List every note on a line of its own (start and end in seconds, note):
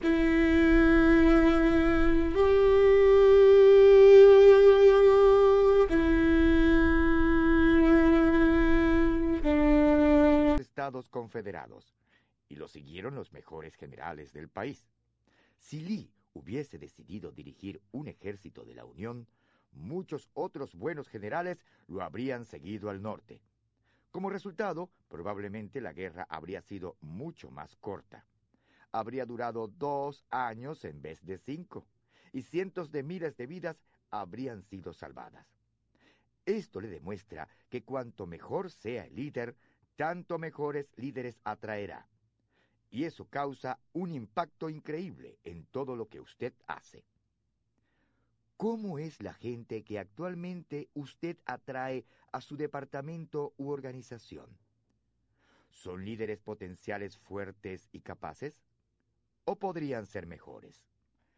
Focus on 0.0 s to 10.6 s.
0.03 2.34 E4
2.34 5.87 G4
5.89 9.42 E4
9.42 10.58 D4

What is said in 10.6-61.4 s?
Estados Confederados, y lo siguieron los mejores generales del país. Si Lee hubiese decidido dirigir un ejército de la Unión, muchos otros buenos generales lo habrían seguido al norte. Como resultado, probablemente la guerra habría sido mucho más corta. Habría durado dos años en vez de cinco y cientos de miles de vidas habrían sido salvadas. Esto le demuestra que cuanto mejor sea el líder, tanto mejores líderes atraerá. Y eso causa un impacto increíble en todo lo que usted hace. ¿Cómo es la gente que actualmente usted atrae a su departamento u organización? ¿Son líderes potenciales fuertes y capaces? ¿O podrían ser mejores?